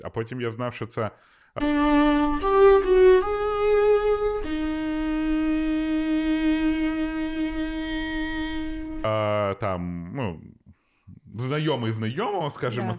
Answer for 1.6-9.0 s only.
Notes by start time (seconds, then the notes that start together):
1.60 D4
2.41 G4
2.84 F#4
3.21 G#4
4.44 D#4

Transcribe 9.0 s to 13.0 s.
там, ну, знайомий знайомого, скажімо Да.